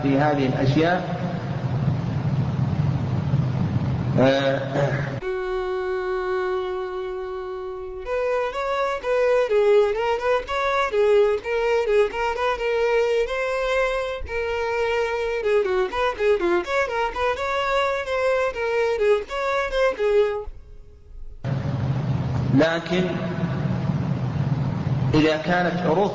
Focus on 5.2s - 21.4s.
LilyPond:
\new Staff \with { instrumentName = "violin" } { \time 4/4 \tempo 4 = 126 fis'1~ | fis'2 b'4 cis''4 | b'4 gis'4 ais'8 b'8 cis''4 | gis'4 ais'4 gis'8 ais'8 b'8 ais'8~ |
ais'4 c''2 ais'4~ | ais'4. gis'8 fis'8 b'8 gis'8 f'8 | cis''8 ais'8 b'8 cis''4. c''4 | ais'4 gis'8 cis''4 c''8 gis'4 | }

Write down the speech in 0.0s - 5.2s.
في هذه الأشياء آه،